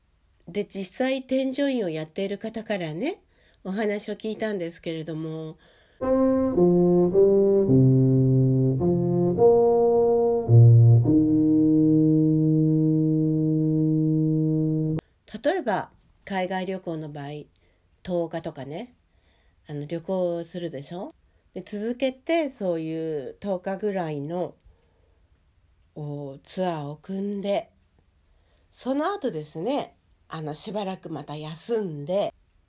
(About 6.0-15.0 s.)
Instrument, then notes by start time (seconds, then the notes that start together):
tuba
6.01 C4
6.55 F3
7.12 G3
7.67 C3
8.79 F3
9.37 A#3
10.47 A#2
11.05 D#3